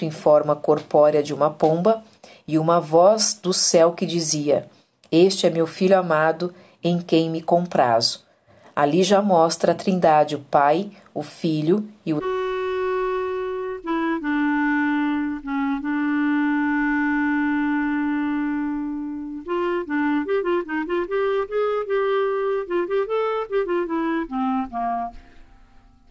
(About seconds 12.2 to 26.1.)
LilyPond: \new Staff \with { instrumentName = "clarinet" } { \time 4/4 \tempo 4 = 149 fis'1 | e'4 d'2. | cis'4 d'2.~ | d'1~ |
d'2 f'4 d'4 | g'8 f'8 dis'8 f'8 g'4 gis'4 | g'2 f'8 g'8 a'4 | g'8 f'8 e'4 c'4 ais4 | }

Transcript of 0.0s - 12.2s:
em forma corpórea de uma pomba e uma voz do céu que dizia: Este é meu filho amado, em quem me comprazo. Ali já mostra a Trindade, o Pai, o Filho e o